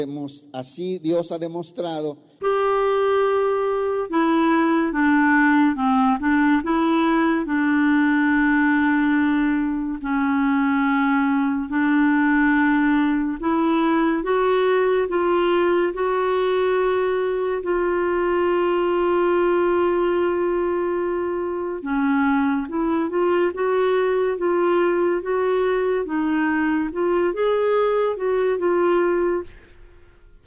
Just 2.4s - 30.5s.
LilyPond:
\new Staff \with { instrumentName = "clarinet" } { \time 4/4 \tempo 4 = 71 g'2 e'4 d'4 | c'8 d'8 e'4 d'2~ | d'4 cis'2 d'4~ | d'4 e'4 fis'4 f'4 |
fis'2 f'2~ | f'2. cis'4 | e'8 f'8 fis'4 f'4 fis'4 | dis'4 f'8 gis'4 fis'8 f'4 | }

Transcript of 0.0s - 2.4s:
así Dios ha demostrado